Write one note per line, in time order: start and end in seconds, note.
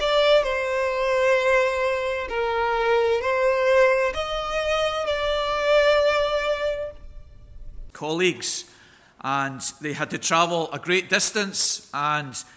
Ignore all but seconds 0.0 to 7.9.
0.00 0.43 D5
0.43 2.27 C5
2.28 3.21 A#4
3.21 4.13 C5
4.13 5.06 D#5
5.06 6.90 D5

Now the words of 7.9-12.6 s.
colleagues, and they had to travel a great distance, and